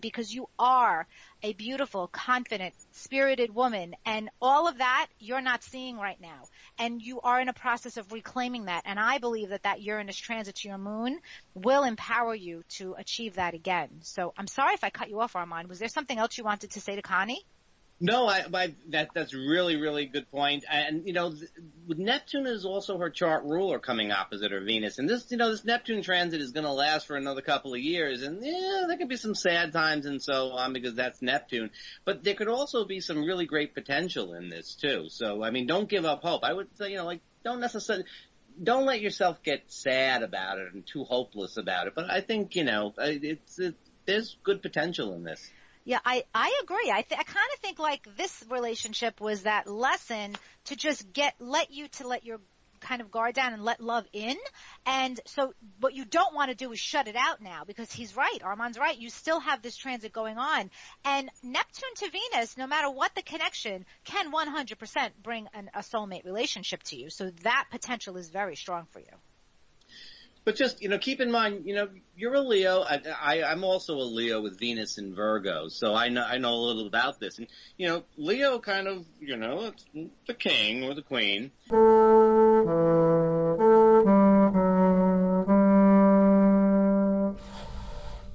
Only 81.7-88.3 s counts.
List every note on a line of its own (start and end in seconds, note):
81.70 82.64 A3
82.64 83.57 E3
83.57 84.04 A3
84.04 84.50 G3
84.52 85.45 F#3
85.45 87.33 G3